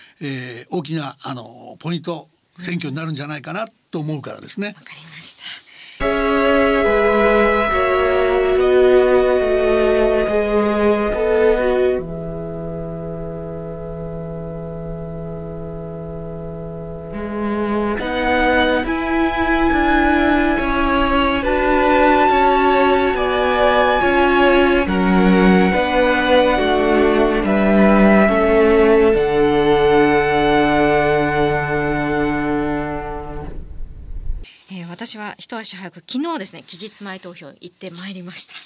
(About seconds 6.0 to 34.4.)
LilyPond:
<<
  \new Staff \with { instrumentName = "violin" } { \time 4/4 \tempo 4 = 70 e''2. dis''4~ | dis''2. e''4~ | e''1~ | e''2 fis''4 gis''4~ |
gis''2 a''2 | gis''2 fis''2~ | fis''4 e''2 fis''4~ | fis''1 | }
  \new Staff \with { instrumentName = "violin" } { \time 4/4 cis''4 b'4 cis''4 b'4~ | b'1~ | b'1~ | b'1~ |
b'4 cis''4 b'4 cis''4 | d''4 cis''4 ais'4 b'4 | fis'4 b'4 a'2~ | a'1 | }
  \new Staff \with { instrumentName = "viola" } { \time 4/4 gis'2 fis'2~ | fis'4 gis'4 a'8 fis'8 gis'4~ | gis'1~ | gis'2 dis'4 e'4~ |
e'2 fis'2~ | fis'4 f'4 cis'4 d'4~ | d'2 cis'4 d'4~ | d'1 | }
  \new Staff \with { instrumentName = "cello" } { \time 4/4 cis'4 gis4 ais4 b4 | a4 gis4 b4 e4~ | e1~ | e4 gis4 b4 e'4 |
d'4 cis'4 d'4 cis'4 | b4 cis'4 fis4 b4 | a4 g4 a4 d4~ | d1 | }
>>